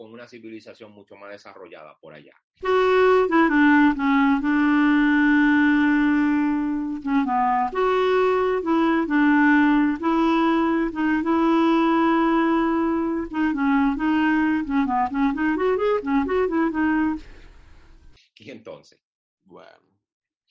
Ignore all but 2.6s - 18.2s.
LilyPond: \new Staff \with { instrumentName = "clarinet" } { \time 4/4 \tempo 4 = 132 fis'4. e'8 d'4 cis'4 | d'1~ | d'4.~ d'16 cis'8 b4 fis'8.~ | fis'4~ fis'16 e'4 d'4.~ d'16~ |
d'16 e'2 dis'8. e'4~ | e'2.~ e'8 dis'8 | cis'4 dis'4. cis'8 b8 cis'8 | dis'8 fis'8 gis'8 cis'8 fis'8 e'8 dis'4 | }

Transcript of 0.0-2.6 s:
con una civilización mucho más desarrollada por allá.